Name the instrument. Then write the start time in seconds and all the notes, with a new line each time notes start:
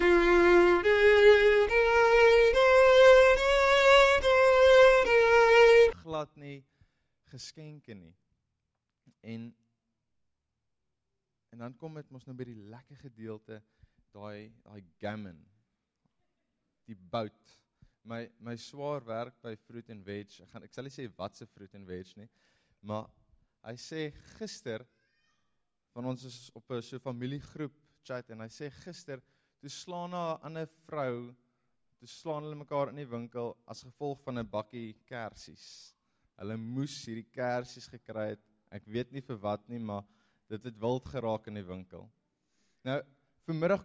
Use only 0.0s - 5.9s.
violin
0.00 F4
0.83 G#4
1.69 A#4
2.53 C5
3.36 C#5
4.21 C5
5.04 A#4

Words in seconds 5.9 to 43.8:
glad nie geskenke nie. En en dan kom dit mos nou by die lekker gedeelte daai daai gammon die bout. My my swaar werk by fruit and veg. Ek gaan ek sal nie sê wat se fruit and veg nie maar hy sê gister van ons is op 'n so familiegroep chat en hy sê gister toe slaan 'n ander vrou toe slaan hulle mekaar in die winkel as gevolg van 'n bakkie kersies. Hulle moes hierdie kersies gekry het. Ek weet nie vir wat nie maar dit het wild geraak in die winkel. Nou Vanmiddag